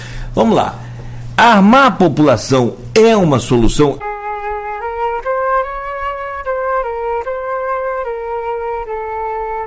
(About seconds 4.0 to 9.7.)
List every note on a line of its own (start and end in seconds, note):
4.00 4.80 G#4
4.80 5.21 A#4
5.24 5.63 C5
5.63 6.44 C#5
6.44 6.83 C5
6.83 7.23 A#4
7.25 8.04 C5
8.04 8.85 A#4
8.86 9.67 A4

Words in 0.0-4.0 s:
Vamos lá. Armar a população é uma solução.